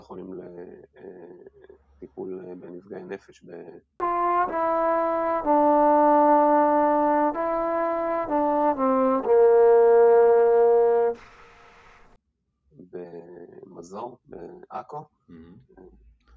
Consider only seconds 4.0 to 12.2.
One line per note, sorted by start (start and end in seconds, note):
4.00 4.48 F4
4.48 5.43 E4
5.44 7.33 D4
7.33 8.28 E4
8.28 8.75 D4
8.75 9.23 C4
9.24 11.15 A#3